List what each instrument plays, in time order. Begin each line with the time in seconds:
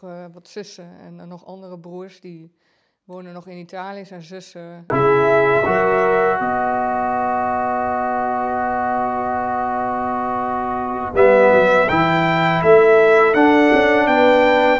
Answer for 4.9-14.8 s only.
4.90 tuba C#3, trombone E4, horn G#4, trumpet E5
5.65 tuba F#3, trombone F#4, horn A#4
6.39 tuba B3, horn B4, trumpet D#5
11.14 tuba G3, trombone B3, trumpet E5
11.51 tuba F#3
11.88 tuba E3, trombone E4, trumpet G5
12.61 tuba A3, horn A4, trumpet E5
13.33 tuba D4, trombone D4, trumpet F#5
13.73 tuba C#4
14.07 tuba B3, horn B4, trumpet G5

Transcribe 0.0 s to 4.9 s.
eh, wat zussen en eh, nog andere broers die wonen nog in Italië. Zijn zussen,